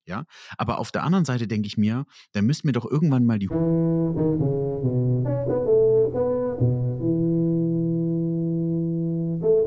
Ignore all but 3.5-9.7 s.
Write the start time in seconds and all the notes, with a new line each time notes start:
3.50 E3
4.16 D#3
4.39 C#3
4.82 B2
5.24 C#4
5.48 B3
5.65 A3
6.13 B3
6.59 B2
7.00 E3
9.42 A3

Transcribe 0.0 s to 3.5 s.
Ja. Aber auf der anderen Seite denke ich mir, da müsste mir doch irgendwann mal die